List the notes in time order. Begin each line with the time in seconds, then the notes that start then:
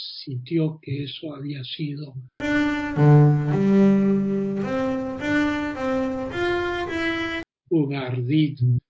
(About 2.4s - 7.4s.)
2.40 D4
2.96 D3
3.51 G3
4.63 C4
5.20 D4
5.75 C4
6.32 F4
6.88 E4